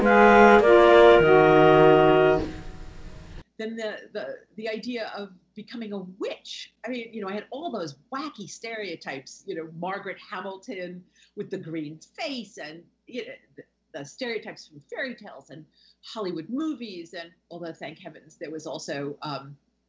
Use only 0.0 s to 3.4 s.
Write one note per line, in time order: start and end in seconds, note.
0.00 0.59 G#3
0.00 0.63 G#4
0.00 0.61 B4
0.00 0.61 F5
0.59 1.19 A#3
0.59 1.23 F4
0.59 2.40 A#4
0.59 1.20 D5
1.19 2.38 D#3
1.19 2.42 F#4
1.19 2.40 D#5